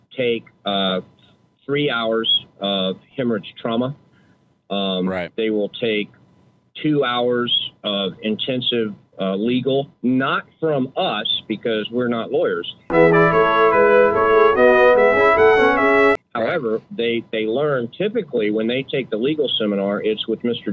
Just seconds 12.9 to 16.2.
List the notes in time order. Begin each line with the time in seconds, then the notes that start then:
12.90 E3 B3 G#4 E5
13.12 E4 D5
13.30 A3 A4 C#5
13.71 G#3 B4
14.11 A3 A4 C#5
14.33 G#4
14.52 B3 F#4 D#5
14.95 G#3 G#4 E5
15.13 C#4 E4
15.33 A3 A4 F#5
15.56 B3 C#4
15.77 C#4 G#4 E5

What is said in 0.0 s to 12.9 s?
take uh, three hours of hemorrhage trauma. Um, right. They will take two hours of intensive uh, legal, not from us because we're not lawyers.